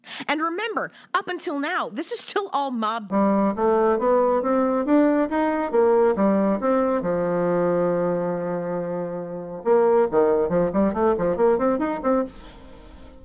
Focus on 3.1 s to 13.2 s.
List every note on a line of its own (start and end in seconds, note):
3.10 3.53 G3
3.56 3.98 A3
3.98 4.42 B3
4.42 4.85 C4
4.85 5.29 D4
5.29 5.71 D#4
5.71 6.15 A#3
6.16 6.59 G3
6.60 7.01 C4
7.01 9.62 F3
9.64 10.08 A#3
10.11 10.49 D#3
10.49 10.70 F3
10.73 10.93 G3
10.93 11.15 A3
11.18 11.36 F3
11.36 11.58 A#3
11.58 11.78 C4
11.78 12.00 D#4
12.03 12.24 C4